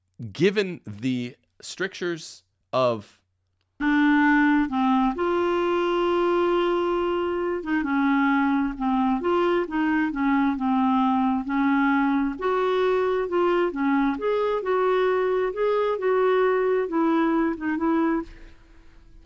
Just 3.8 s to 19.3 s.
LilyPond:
\new Staff \with { instrumentName = "clarinet" } { \time 4/4 \tempo 4 = 133 d'2 c'4 f'4~ | f'1~ | f'8 dis'8 cis'2 c'4 | f'4 dis'4 cis'4 c'4~ |
c'4 cis'2 fis'4~ | fis'4 f'4 cis'4 gis'4 | fis'2 gis'4 fis'4~ | fis'4 e'4. dis'8 e'4 | }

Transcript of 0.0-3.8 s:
given the strictures of